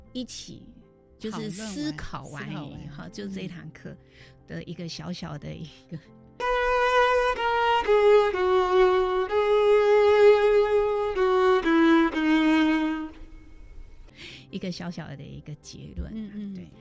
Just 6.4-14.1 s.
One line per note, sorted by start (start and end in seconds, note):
6.40 7.35 B4
7.36 7.84 A#4
7.85 8.33 G#4
8.33 9.28 F#4
9.28 11.15 G#4
11.15 11.63 F#4
11.64 12.11 E4
12.13 13.08 D#4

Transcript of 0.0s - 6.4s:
一起就是思考完以后，就这一堂课的一个小小的一个。